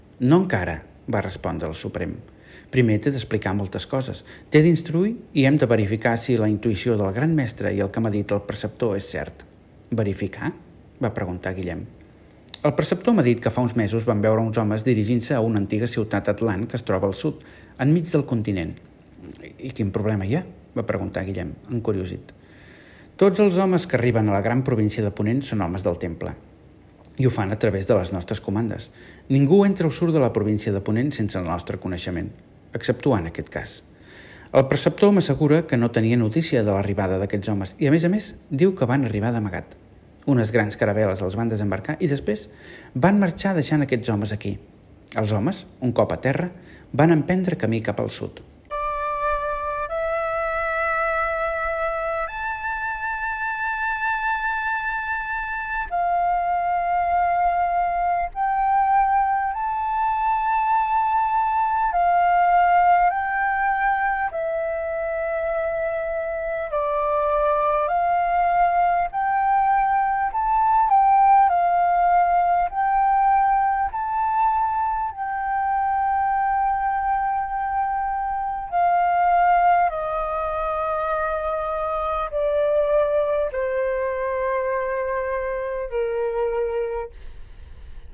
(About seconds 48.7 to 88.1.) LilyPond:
\new Staff \with { instrumentName = "flute" } { \time 4/4 \tempo 4 = 50 d''4 e''2 a''4~ | a''2 f''2 | g''4 a''2 f''4 | g''4 e''2 d''4 |
f''4 g''4 a''8 g''8 f''4 | g''4 a''4 g''2~ | g''4 f''4 dis''2 | d''4 c''2 ais'4 | }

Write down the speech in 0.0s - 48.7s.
No encara, va respondre el Suprem. Primer t'he d'explicar moltes coses. T'he d'instruir i hem de verificar si la intuïció del gran mestre i el que m'ha dit el preceptor és cert. Verificar? va preguntar Guillem. El preceptor m'ha dit que fa uns mesos van veure uns homes dirigint-se a una antiga ciutat atlant que es troba al sud, enmig del continent. I quin problema hi ha? va preguntar Guillem, encuriosit. Tots els homes que arriben a la gran província de Ponent són homes del temple. I ho fan a través de les nostres comandes. Ningú entra o surt de la província de Ponent sense el nostre coneixement, exceptuant aquest cas. El preceptor m'assegura que no tenia notícia de l'arribada d'aquests homes i, a més a més, diu que van arribar d'amagat. Unes grans caraveles els van desembarcar i després van marxar deixant aquests homes aquí. Els homes, un cop a terra, van emprendre camí cap al sud.